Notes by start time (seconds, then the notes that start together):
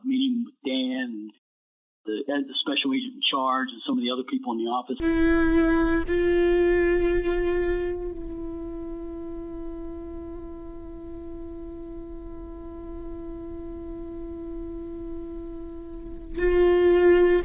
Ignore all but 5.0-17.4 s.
5.00 E4
6.07 F4
8.11 E4
16.38 F4